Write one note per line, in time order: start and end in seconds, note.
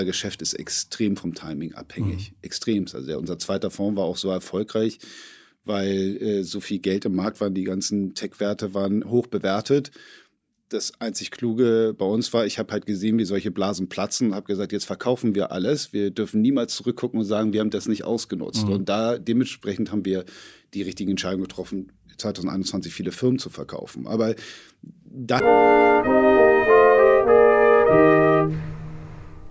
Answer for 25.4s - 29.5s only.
25.40 26.02 A#3
25.40 26.05 D4
25.40 26.04 G#4
25.40 26.01 F5
26.03 26.35 C4
26.03 26.66 D#4
26.03 26.66 G4
26.03 27.25 D#5
26.36 26.64 A#3
26.64 27.23 A3
26.64 26.97 F4
26.64 27.25 C5
26.97 27.27 G4
27.23 27.84 A#3
27.23 27.88 G#4
27.23 28.47 A#4
27.23 27.85 D5
27.85 28.50 D#3
27.85 28.50 G4
27.85 28.46 D#5